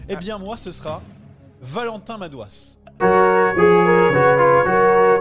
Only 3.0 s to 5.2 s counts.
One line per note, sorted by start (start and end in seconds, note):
3.00 3.55 F#3
3.00 3.55 F#4
3.00 3.55 A#4
3.00 5.21 C#5
3.55 4.09 F3
3.55 3.85 G#4
3.55 4.13 G#4
3.85 4.11 A#4
4.09 4.65 C#3
4.09 4.37 F#4
4.09 4.67 B4
4.37 4.65 F4
4.65 5.21 F#3
4.65 5.20 F#4
4.65 5.21 A#4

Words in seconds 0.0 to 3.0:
Eh bien, moi, ce sera Valentin Madouas.